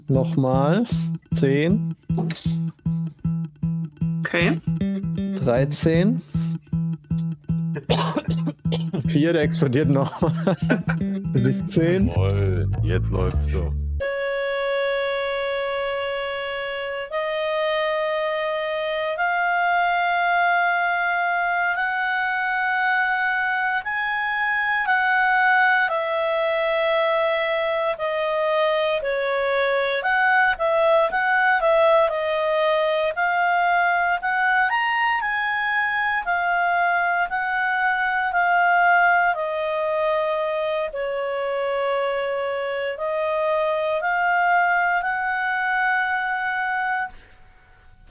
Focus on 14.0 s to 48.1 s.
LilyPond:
\new Staff \with { instrumentName = "clarinet" } { \time 4/4 \tempo 4 = 58 cis''2. dis''4~ | dis''4 f''2~ f''8 fis''8~ | fis''4. gis''4 fis''4 e''8~ | e''4. dis''4 cis''4 fis''8 |
e''8 fis''8 e''8 dis''4 f''4 fis''8 | ais''8 gis''4 f''4 fis''4 f''8~ | f''8 dis''4. cis''2 | dis''4 f''4 fis''2 | }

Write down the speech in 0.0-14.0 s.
Nochmal. 10. Okay. 13. 4, der explodiert nochmal. 17. Jawohl, jetzt läuft's doch.